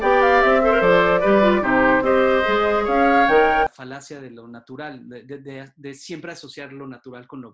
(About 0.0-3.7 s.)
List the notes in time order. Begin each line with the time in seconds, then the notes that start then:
0.00 B3 G4 D5 G5
0.21 F5
0.41 C4 E5
0.62 A4 C5
0.72 A#4
0.80 F3 A4 D5
1.20 G3 G4 B4
1.42 F4
1.61 C3 D#4 G4 C5
2.01 C4 G4 C5 D#5
2.44 G#3 G#4
2.84 C#4 C#5 F5
3.28 D#3 A#4 G5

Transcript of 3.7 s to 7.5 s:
falacia de lo natural, de, de, siempre asociar lo natural con lo